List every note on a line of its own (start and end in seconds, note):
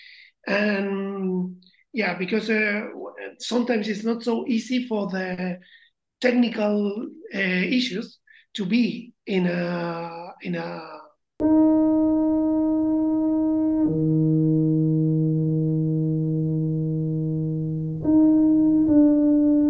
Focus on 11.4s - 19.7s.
11.40 13.86 D#4
13.86 18.02 D#3
18.04 18.87 D#4
18.87 19.70 D4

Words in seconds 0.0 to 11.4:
And yeah because uh, sometimes it's not so easy for the technical uh, issues to be in a in a